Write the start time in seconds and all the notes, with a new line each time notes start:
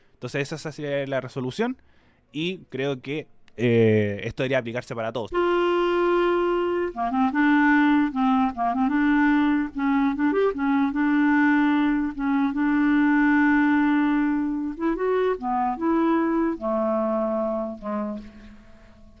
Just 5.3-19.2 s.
5.31 F4
6.94 A#3
7.10 C4
7.32 D4
8.11 C4
8.55 A#3
8.73 C4
8.88 D4
9.75 C#4
10.15 D4
10.32 G4
10.53 C#4
10.91 D4
12.15 C#4
12.53 D4
14.77 E4
14.95 F#4
15.38 B3
15.77 E4
16.57 A3
17.78 G#3